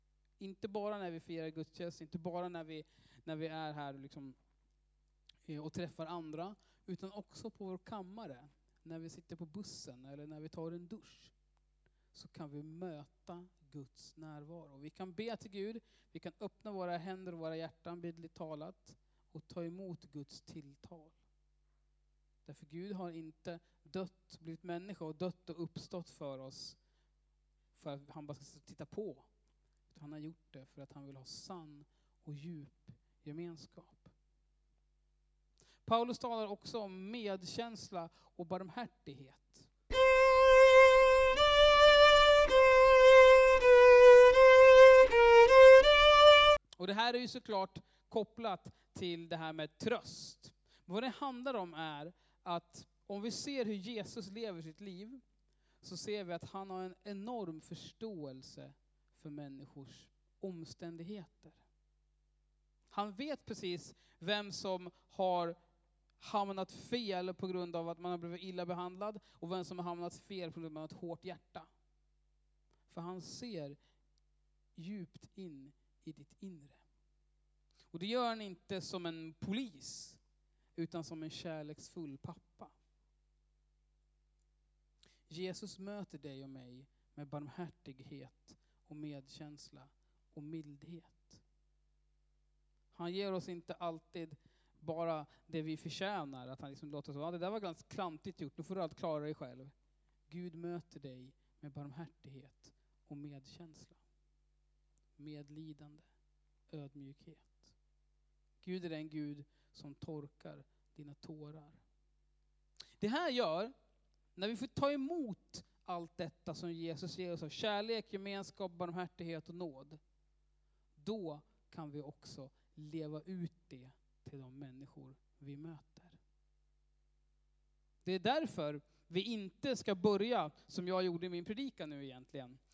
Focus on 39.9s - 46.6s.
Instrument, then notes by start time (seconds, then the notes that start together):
violin
39.93 C5
41.36 D5
42.49 C5
43.60 B4
44.32 C5
45.11 A#4
45.48 C5
45.83 D5